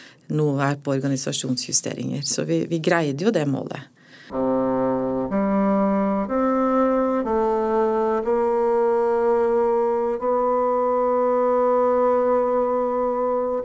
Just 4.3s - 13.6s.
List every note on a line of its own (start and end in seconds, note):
4.30 5.28 C3
5.29 6.27 G3
6.27 7.24 C4
7.24 8.22 A3
8.23 10.18 A#3
10.18 13.63 B3